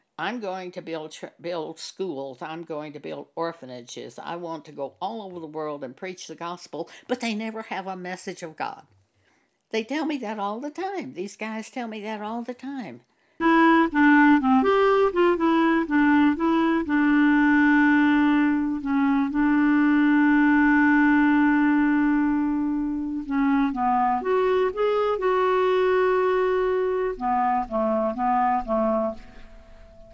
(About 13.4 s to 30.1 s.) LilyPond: \new Staff \with { instrumentName = "clarinet" } { \time 4/4 \tempo 4 = 122 e'4 d'4 c'8 g'4 f'8 | e'4 d'4 e'4 d'4~ | d'2. cis'4 | d'1~ |
d'1 | cis'4 b4 fis'4 gis'4 | fis'1 | b4 a4 b4 a4 | }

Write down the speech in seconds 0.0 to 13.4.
I'm going to build build schools. I'm going to build orphanages. I want to go all over the world and preach the gospel, but they never have a message of God. They tell me that all the time. These guys tell me that all the time.